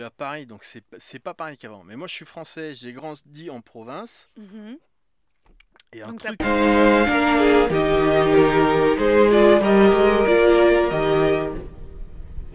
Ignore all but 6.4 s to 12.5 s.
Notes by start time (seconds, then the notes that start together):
6.40 G#3 D#4 C5 F5
7.04 A#3 D4 A#4
7.39 G#4
7.69 D#3 D#4 G4 D#5
8.33 A#4
8.98 G#3 G#4 C5
9.30 F4 D5
9.60 G3 G4 A#4 D#5
9.93 G#3
10.26 A#3 F4 D5
10.89 D#3 G4 D#5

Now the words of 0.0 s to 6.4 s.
à Paris donc c'est c'est pas pareil qu'avant. Mais moi je suis français, j'ai grandi en province Mhm. et un Donc t'as truc.